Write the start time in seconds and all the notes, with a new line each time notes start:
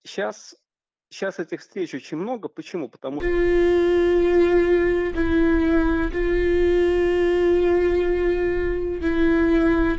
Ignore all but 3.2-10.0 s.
3.20 F4
5.14 E4
6.11 F4
9.01 E4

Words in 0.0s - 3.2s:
сейчас, сейчас этих встреч очень много. Почему? Потому